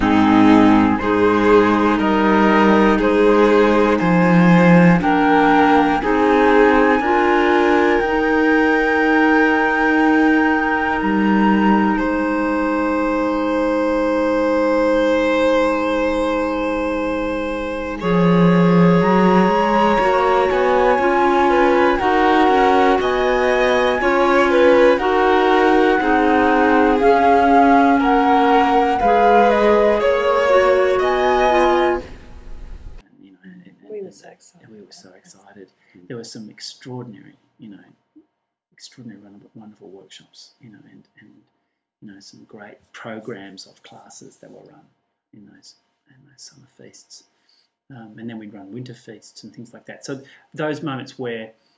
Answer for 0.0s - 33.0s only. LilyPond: <<
  \new Staff \with { instrumentName = "flute" } { \time 4/4 \tempo 4 = 60 gis'4 c''4 dis''4 c''4 | gis''4 g''4 gis''2 | g''2. ais''4 | gis''1~ |
gis''2. ais''4~ | ais''8 gis''4. fis''4 gis''4~ | gis''4 fis''2 f''4 | fis''4 f''8 dis''8 cis''4 gis''4 | }
  \new Staff \with { instrumentName = "violin" } { \time 4/4 dis'4 gis'4 ais'4 gis'4 | c''4 ais'4 gis'4 ais'4~ | ais'1 | c''1~ |
c''2 cis''2~ | cis''4. b'8 ais'4 dis''4 | cis''8 b'8 ais'4 gis'2 | ais'4 b'4 cis''4 dis''4 | }
  \new Staff \with { instrumentName = "clarinet" } { \time 4/4 c'4 dis'2.~ | dis'4 d'4 dis'4 f'4 | dis'1~ | dis'1~ |
dis'2 gis'2 | fis'4 f'4 fis'2 | f'4 fis'4 dis'4 cis'4~ | cis'4 gis'4. fis'4 f'8 | }
  \new Staff \with { instrumentName = "cello" } { \time 4/4 gis,4 gis4 g4 gis4 | f4 ais4 c'4 d'4 | dis'2. g4 | gis1~ |
gis2 f4 fis8 gis8 | ais8 b8 cis'4 dis'8 cis'8 b4 | cis'4 dis'4 c'4 cis'4 | ais4 gis4 ais4 b4 | }
>>